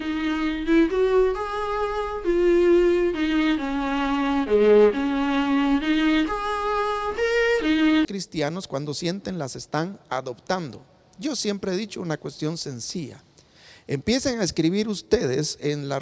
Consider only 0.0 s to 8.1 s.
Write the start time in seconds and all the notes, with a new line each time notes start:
0.00 D#4
0.66 E4
0.90 F#4
1.34 G#4
2.24 F4
3.13 D#4
3.58 C#4
4.46 G#3
4.93 C#4
5.81 D#4
6.26 G#4
7.17 A#4
7.61 D#4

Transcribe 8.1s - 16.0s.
cristianos cuando sienten las están adoptando. Yo siempre he dicho una cuestión sencilla. Empiecen a escribir ustedes en las